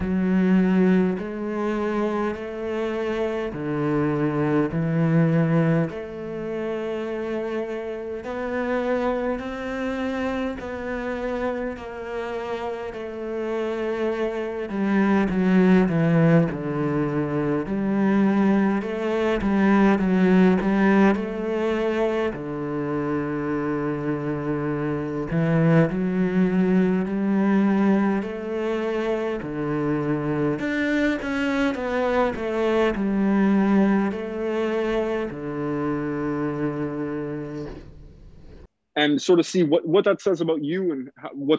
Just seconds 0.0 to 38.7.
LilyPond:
\new Staff \with { instrumentName = "cello" } { \time 4/4 \tempo 4 = 51 fis4 gis4 a4 d4 | e4 a2 b4 | c'4 b4 ais4 a4~ | a8 g8 fis8 e8 d4 g4 |
a8 g8 fis8 g8 a4 d4~ | d4. e8 fis4 g4 | a4 d4 d'8 cis'8 b8 a8 | g4 a4 d2 | }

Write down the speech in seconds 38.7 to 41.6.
and sort of see what what that says about you and how, what